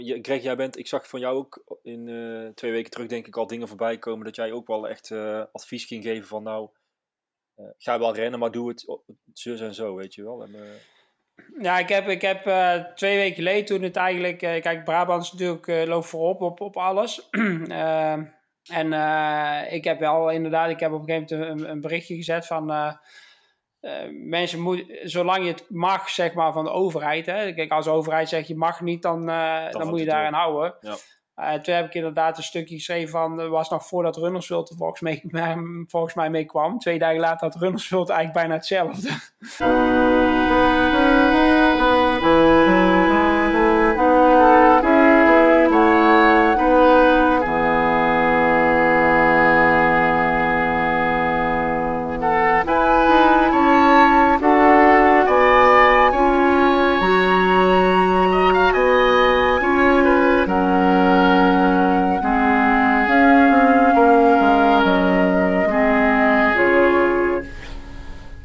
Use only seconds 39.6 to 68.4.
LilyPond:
<<
  \new Staff \with { instrumentName = "flute" } { \time 4/4 \tempo 4 = 69 fis''2. gis''4~ | gis''4 fis''4 e''4 fis''4~ | fis''4 e''2.~ | e''2~ e''8 fis''8 gis''4 |
a''4 fis''4 gis''2 | ais''2 gis''2 | fis''2. f''4~ | f''4 dis''2 cis''4 | }
  \new Staff \with { instrumentName = "oboe" } { \time 4/4 b'1~ | b'4. a'8 gis'4 cis''4 | b'4 gis'2.~ | gis'2~ gis'8 a'8 b'4 |
cis''4 a'4 d''4 cis''4~ | cis''4. dis''16 f''16 dis''4 cis''8 b'8 | ais'2 gis'2 | ais'2 gis'2 | }
  \new Staff \with { instrumentName = "clarinet" } { \time 4/4 dis'2. e'4~ | e'4 dis'4 e'2 | dis'4 b2.~ | b2. e'4~ |
e'4 fis'2 f'4 | fis'2. f'4 | cis'2 c'4 cis'4~ | cis'2 c'4 f'4 | }
  \new Staff \with { instrumentName = "bassoon" } { \time 4/4 b,4 b8 cis'8 dis'8 b8 e8 fis8 | gis8 a8 b4 cis'8 b8 a4 | b4 e2.~ | e2. e'8 dis'8 |
cis'4 d'4 b4 cis'4 | fis2 b4 cis'4 | fis2 gis4 cis'8 c'8 | ais8 gis8 fis4 gis4 cis4 | }
>>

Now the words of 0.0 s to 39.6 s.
Greg, jij bent, ik zag van jou ook in eh, twee weken terug denk ik al dingen voorbij komen dat jij ook wel echt eh, advies ging geven van nou, ga wel rennen, maar doe het zus en zo, weet je wel. En, ja, ik heb, ik heb twee weken geleden toen het eigenlijk... kijk, Brabant is natuurlijk loopt voorop op, op alles. en ik heb wel inderdaad... Ik heb op een gegeven moment een, een berichtje gezet van... Uh, mensen moeten, zolang je het mag, zeg maar, van de overheid. Hè, kijk, als de overheid zegt je mag niet, dan, uh, dan, moet je daarin houden. Ja. Uh, toen heb ik inderdaad een stukje geschreven van, was nog voordat Runnersveld er volgens mij, volgens mij mee kwam. Twee dagen later had Runnersveld eigenlijk bijna hetzelfde.